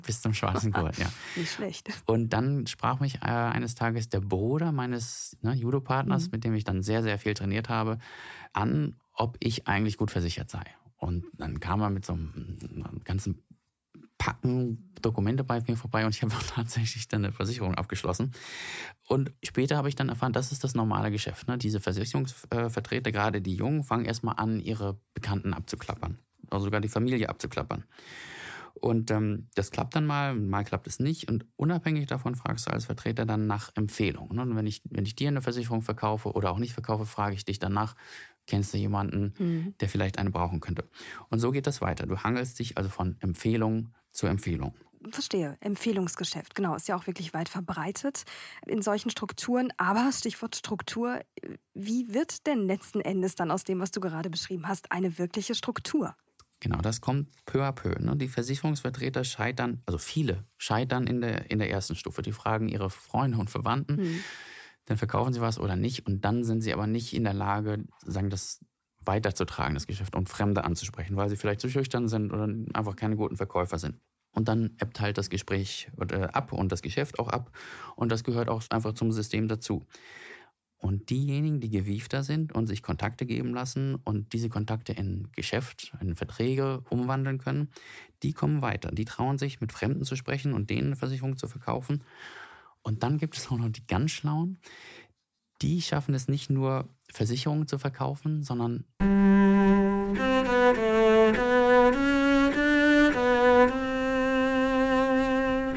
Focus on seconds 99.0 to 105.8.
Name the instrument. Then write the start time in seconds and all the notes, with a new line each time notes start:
cello
99.00 G3
100.17 C4
100.45 B3
100.75 A3
101.37 B3
101.93 C#4
102.54 D4
103.13 B3
103.68 C4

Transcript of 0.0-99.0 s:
Bis zum schwarzen Gurt, ja. Nicht schlecht. Und dann sprach mich äh, eines Tages der Bruder meines ne, Judo-Partners, mhm. mit dem ich dann sehr, sehr viel trainiert habe, an, ob ich eigentlich gut versichert sei. Und dann kam er mit so einem ganzen Packen Dokumente bei mir vorbei und ich habe tatsächlich dann eine Versicherung abgeschlossen. Und später habe ich dann erfahren, das ist das normale Geschäft. Ne? Diese Versicherungsvertreter, gerade die Jungen, fangen erstmal an, ihre Bekannten abzuklappern. Also sogar die Familie abzuklappern. Und ähm, das klappt dann mal, mal klappt es nicht. Und unabhängig davon fragst du als Vertreter dann nach Empfehlung. Ne? Und wenn ich, wenn ich dir eine Versicherung verkaufe oder auch nicht verkaufe, frage ich dich danach, kennst du jemanden, mhm. der vielleicht eine brauchen könnte. Und so geht das weiter. Du hangelst dich also von Empfehlung zur Empfehlung. Verstehe. Empfehlungsgeschäft, genau, ist ja auch wirklich weit verbreitet in solchen Strukturen. Aber Stichwort Struktur, wie wird denn letzten Endes dann aus dem, was du gerade beschrieben hast, eine wirkliche Struktur? Genau, das kommt peu à peu. Ne? Die Versicherungsvertreter scheitern, also viele scheitern in der, in der ersten Stufe. Die fragen ihre Freunde und Verwandten, hm. dann verkaufen sie was oder nicht. Und dann sind sie aber nicht in der Lage, sagen, das weiterzutragen, das Geschäft, und Fremde anzusprechen, weil sie vielleicht zu schüchtern sind oder einfach keine guten Verkäufer sind. Und dann ebbt halt das Gespräch äh, ab und das Geschäft auch ab. Und das gehört auch einfach zum System dazu. Und diejenigen, die gewiefter sind und sich Kontakte geben lassen und diese Kontakte in Geschäft, in Verträge umwandeln können, die kommen weiter. Die trauen sich, mit Fremden zu sprechen und denen Versicherung zu verkaufen. Und dann gibt es auch noch die ganz Schlauen. Die schaffen es nicht nur, Versicherungen zu verkaufen, sondern